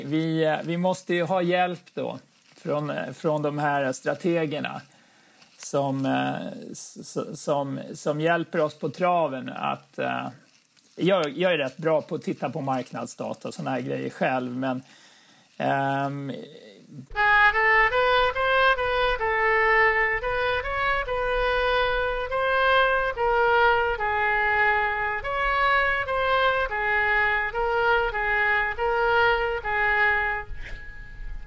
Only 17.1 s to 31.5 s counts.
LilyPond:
\new Staff \with { instrumentName = "oboe" } { \time 4/4 \tempo 4 = 144 gis'4 a'4 b'4 c''4 | b'4 a'2~ a'8 b'8~ | b'8 cis''4 b'2~ b'8~ | b'8 c''2 ais'4.~ |
ais'8 gis'2. cis''8~ | cis''4. c''4. gis'4~ | gis'4 ais'4. gis'4. | ais'2 gis'2 | }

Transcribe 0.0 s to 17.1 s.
vi, eh, vi måste ju ha hjälp då från, eh, från de här strategerna som, eh, som, som hjälper oss på traven att eh, jag, jag är rätt bra på att titta på marknadsdata och såna här grejer själv, men um,